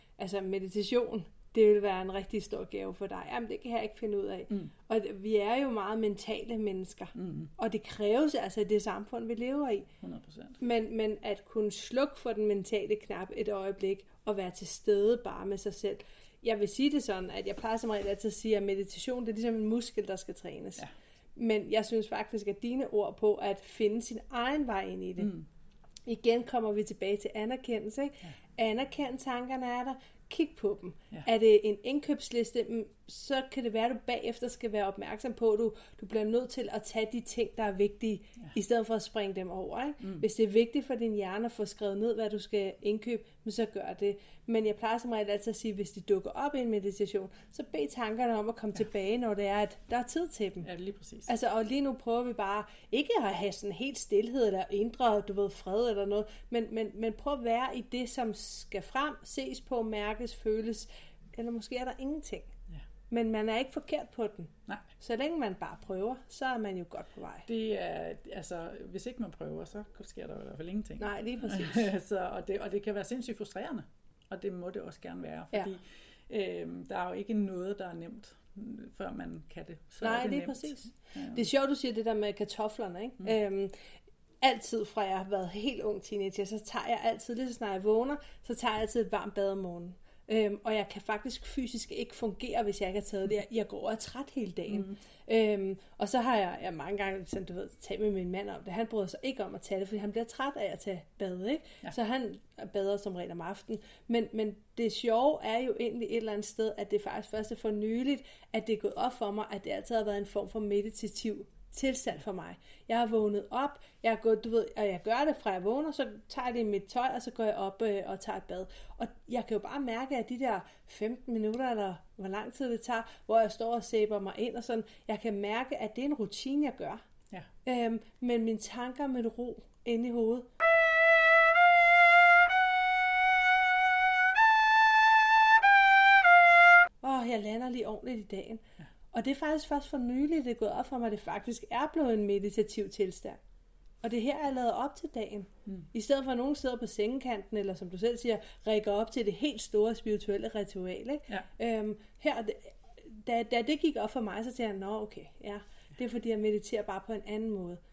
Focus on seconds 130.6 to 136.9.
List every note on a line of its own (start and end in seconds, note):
130.60 131.54 E5
131.54 132.48 F5
132.49 134.35 F#5
134.35 135.60 A5
135.62 136.23 G5
136.23 136.85 F5